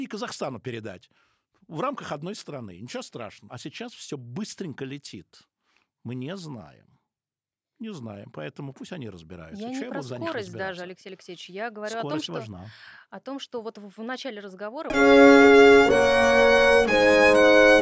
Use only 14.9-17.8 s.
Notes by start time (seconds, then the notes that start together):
14.90 C#4 G#4 C#5 F5
15.41 G#4
15.87 A#3 A#4 C#5 F#5
16.86 G#3 D#4 C5 G#5
17.34 F#5